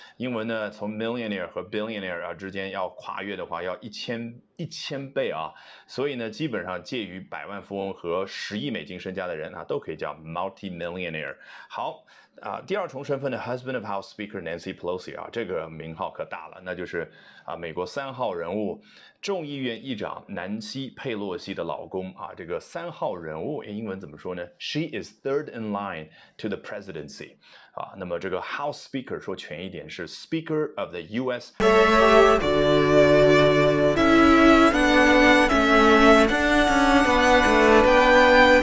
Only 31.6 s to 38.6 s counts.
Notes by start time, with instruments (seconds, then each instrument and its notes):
31.60 cello A3, viola A4, violin C#5 E5
31.99 viola G4
32.38 cello D3, viola F#4, violin A4 D5
33.95 cello C#4, viola E4, violin E5
34.72 cello B3, viola D4, violin F#5
35.48 cello A3, viola C#4, violin E5
36.28 cello D4, viola D4, violin F#5
36.68 cello C#4
37.04 cello B3, violin B4
37.45 cello A3
37.84 cello B3, violin G5